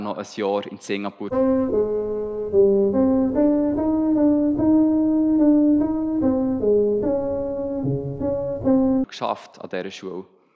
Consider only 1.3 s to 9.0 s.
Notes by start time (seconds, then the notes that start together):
1.31 C4
1.71 G#3
2.52 G3
2.92 C4
3.35 D4
3.77 D#4
4.15 D4
4.57 D#4
5.38 D4
5.80 D#4
6.21 C4
6.60 G#3
7.02 C#4
7.83 C#3
8.19 C#4
8.64 C4